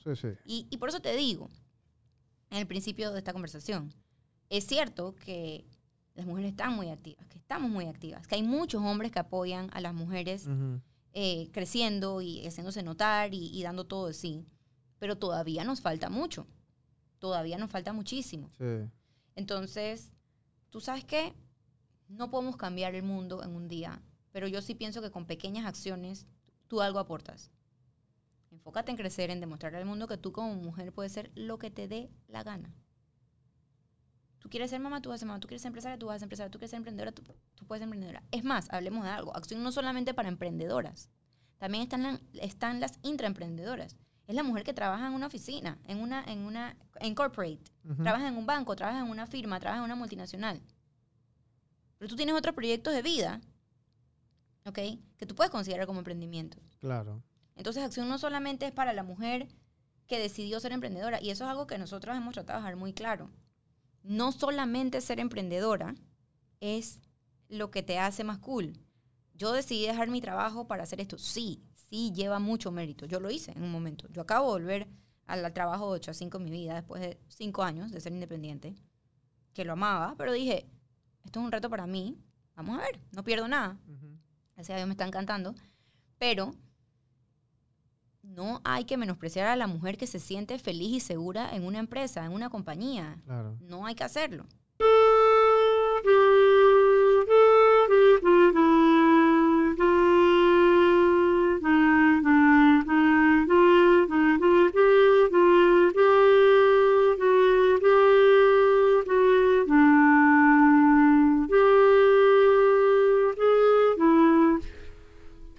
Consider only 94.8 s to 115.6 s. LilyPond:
\new Staff \with { instrumentName = "clarinet" } { \time 4/4 \tempo 4 = 97 a'2 g'2 | a'4 g'8 f'8 e'2 | f'2. dis'4 | d'4 dis'4 f'4 dis'8 f'8 |
g'4 f'4 g'2 | fis'4 g'2 fis'4 | d'2. g'4~ | g'2 gis'4 e'4 | }